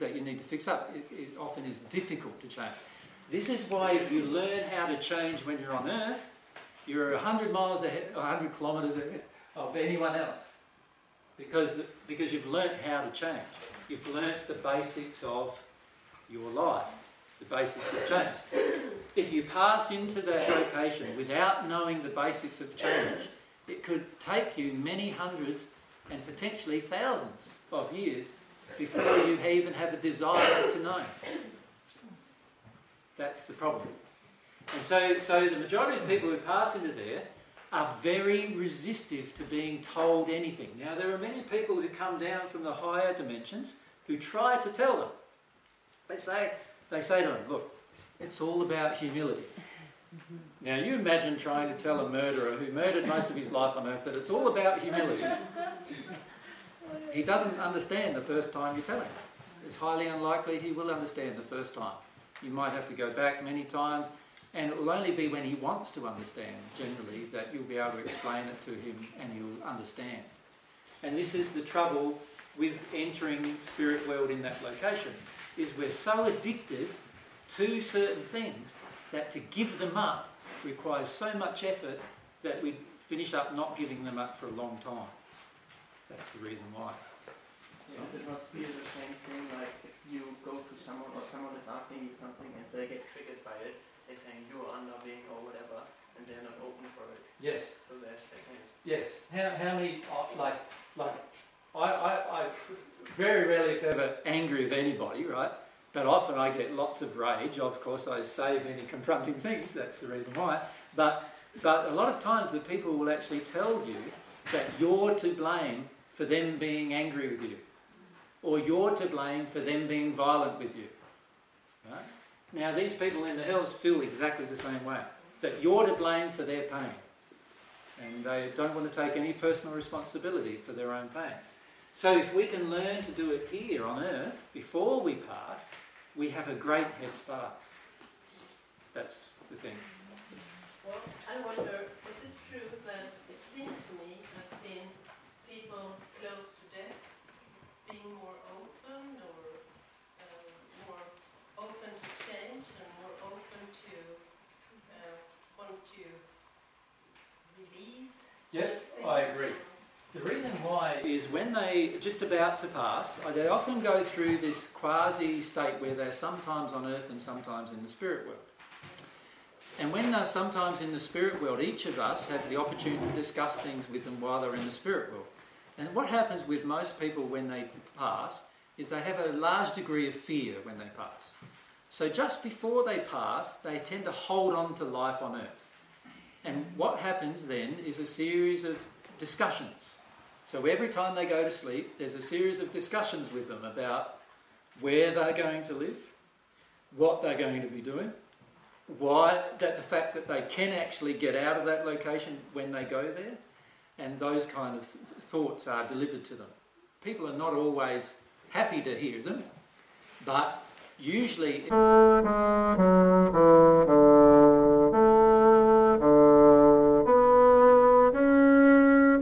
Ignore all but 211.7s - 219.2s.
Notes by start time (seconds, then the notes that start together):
211.70 A3
212.23 G#3
212.77 F#3
213.32 E3
213.85 D3
214.91 A3
215.99 D3
217.05 B3
218.12 C#4